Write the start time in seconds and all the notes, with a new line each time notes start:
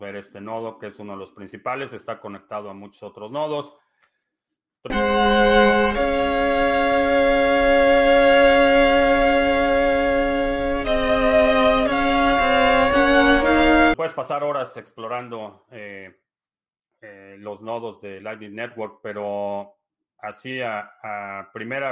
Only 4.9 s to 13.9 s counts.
4.90 G#3 G#4 C5 F#5
5.94 C#4 C#5 F5
10.84 C4 D#5
11.86 C#4 C#5 F5
12.39 C4
12.91 A#3 C#4 F#5
13.43 D#4 F5